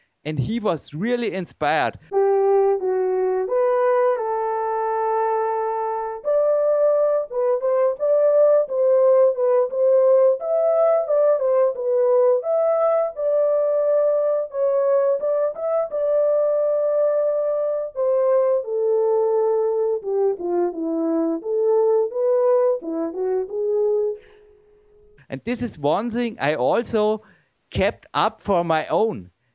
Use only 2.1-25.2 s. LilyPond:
\new Staff \with { instrumentName = "horn" } { \time 4/4 \tempo 4 = 87 g'4 fis'4 b'4 a'4~ | a'2 d''4. b'8 | c''8 d''4 c''4 b'8 c''4 | e''4 d''8 c''8 b'4 e''4 |
d''2 cis''4 d''8 e''8 | d''2. c''4 | a'2 g'8 f'8 e'4 | a'4 b'4 e'8 fis'8 gis'4 | }